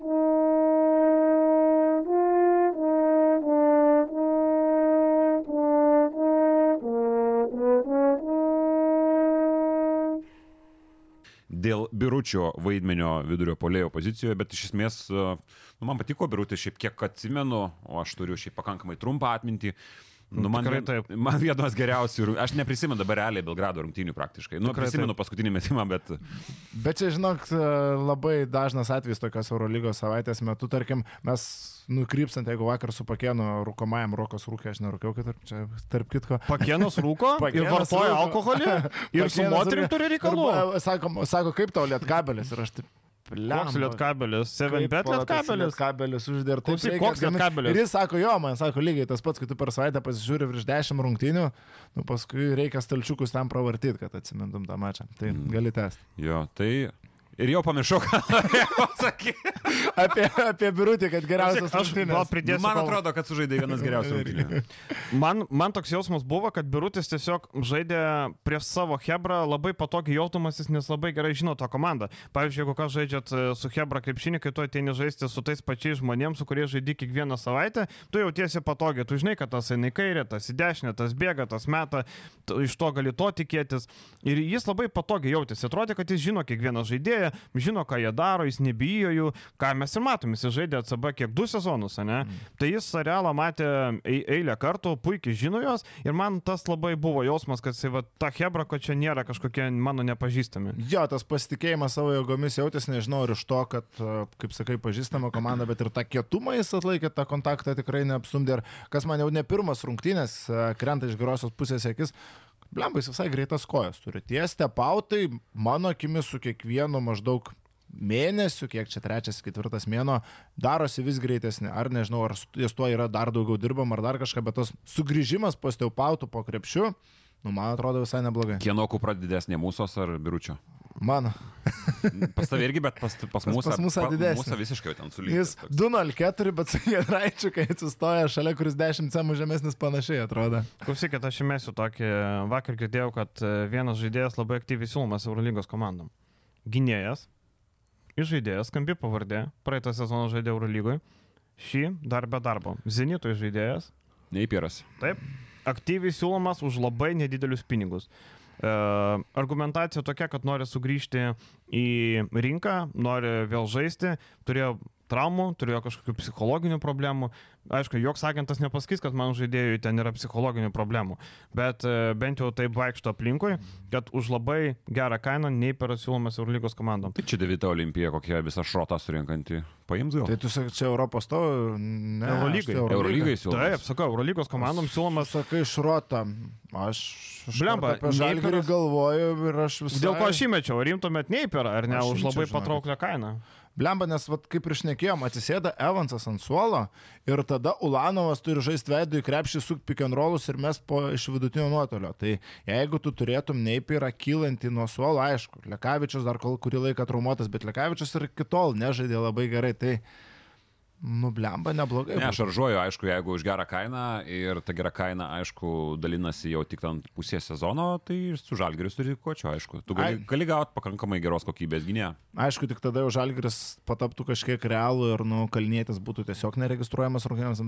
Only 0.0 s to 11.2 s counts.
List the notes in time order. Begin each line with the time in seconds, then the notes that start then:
0.00 D#4
2.04 F4
2.72 D#4
3.41 D4
4.07 D#4
5.47 D4
6.11 D#4
6.81 A#3
7.51 B3
7.83 C#4
8.17 D#4